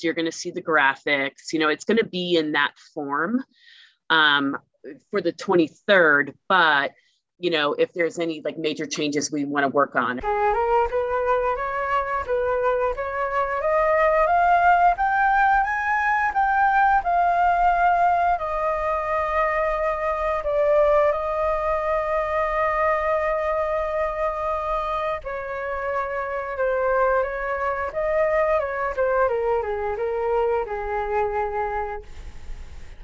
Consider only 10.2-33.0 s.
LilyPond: \new Staff \with { instrumentName = "flute" } { \time 4/4 \tempo 4 = 88 gis'8 ais'8 b'4 cis''4 b'4 | cis''4 dis''4 f''4 g''4 | gis''4 g''4 f''2 | dis''2. d''4 |
dis''1~ | dis''2 cis''2 | c''4 cis''4 dis''4 cis''8 c''8 | ais'8 gis'8 ais'4 gis'2 | }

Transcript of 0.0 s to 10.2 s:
you're going to see the graphics, you know, it's going to be in that form um, for the 23rd. But, you know, if there's any like major changes we want to work on,